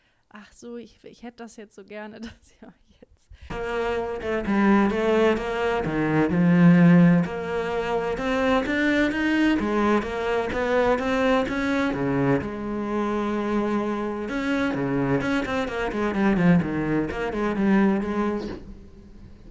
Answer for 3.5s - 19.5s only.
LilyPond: \new Staff \with { instrumentName = "cello" } { \time 4/4 \tempo 4 = 128 ais4. a8 g4 a4 | ais4 dis4 f2 | ais2 c'4 d'4 | dis'4 gis4 ais4 b4 |
c'4 cis'4 cis4 gis4~ | gis2. cis'4 | cis4 cis'8 c'8 ais8 gis8 g8 f8 | dis4 ais8 gis8 g4 gis4 | }